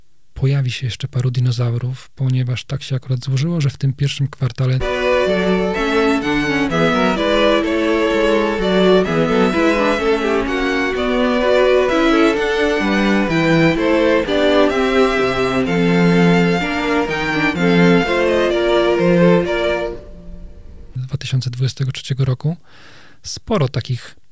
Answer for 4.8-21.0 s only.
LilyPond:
<<
  \new Staff \with { instrumentName = "violin" } { \time 4/4 \tempo 4 = 127 d''2 e''4 fis''4 | e''4 d''4 cis''2 | d''4 e''2. | fis''4 d''2 e''4 |
fis''2 g''4 c''4 | d''4 e''2 f''4~ | f''2 g''4 f''4~ | f''8 dis''8 d''4 c''4 d''4 | }
  \new Staff \with { instrumentName = "violin" } { \time 4/4 b'4 a'2. | gis'8 ais'8 b'4 a'2~ | a'4 gis'8 a'8 b'4 a'8 g'8 | fis'2 b'4. a'8~ |
a'4 b'2 a'4 | g'2. a'4~ | a'4 ais'2 a'4 | c''4 ais'4. a'8 ais'4 | }
  \new Staff \with { instrumentName = "viola" } { \time 4/4 fis'2 cis'4 d'8 cis'8 | b4 e'2. | fis'4 b4 e'8 d'8 cis'4~ | cis'4 b4 fis'4 e'4 |
d'2 e'2 | d'4 c'2.~ | c'4 d'4 dis'8 d'8 c'4 | f'1 | }
  \new Staff \with { instrumentName = "cello" } { \time 4/4 b4 fis4 a4 d4 | e8 fis8 gis4 a4 gis4 | fis4 e8 fis8 gis4 a4 | ais4 b2 cis'4 |
d'4 g4 e4 a4 | b4 c'4 c4 f4~ | f4 ais4 dis4 f4 | a4 ais4 f4 ais4 | }
>>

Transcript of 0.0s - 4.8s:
pojawi się jeszcze paru dinozaurów, ponieważ tak się akurat złożyło, że w tym pierwszym kwartale